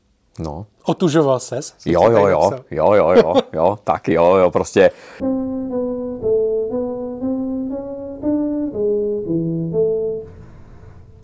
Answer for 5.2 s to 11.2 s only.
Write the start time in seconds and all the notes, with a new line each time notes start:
5.20 C4
5.70 B3
6.22 A3
6.70 B3
7.20 C4
7.70 C#4
8.22 D4
8.73 G#3
9.26 E3
9.71 A3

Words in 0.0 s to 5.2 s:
No. Otužoval ses? Jo, jo, jo, jo, jo, jo, jo, tak jo, jo, prostě